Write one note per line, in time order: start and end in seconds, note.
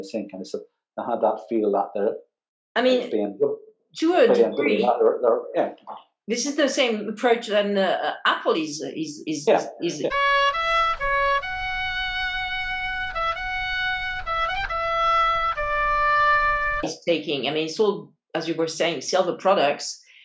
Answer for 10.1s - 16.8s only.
10.10 10.52 C#5
10.52 10.96 E5
10.99 11.41 C#5
11.41 13.14 F#5
13.14 13.35 E5
13.35 14.22 F#5
14.26 14.47 E5
14.47 14.55 F#5
14.55 14.66 G5
14.68 15.55 E5
15.56 16.83 D5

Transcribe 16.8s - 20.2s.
is taking. I mean, it's all as you were saying, silver products,